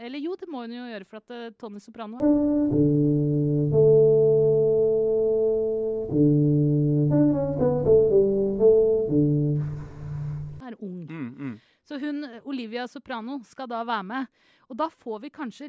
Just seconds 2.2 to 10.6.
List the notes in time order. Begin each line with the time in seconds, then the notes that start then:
2.20 D4
2.71 D3
3.71 A3
6.11 D3
7.10 D4
7.32 C#4
7.59 B3
7.85 A3
8.10 G3
8.58 A3
9.08 D3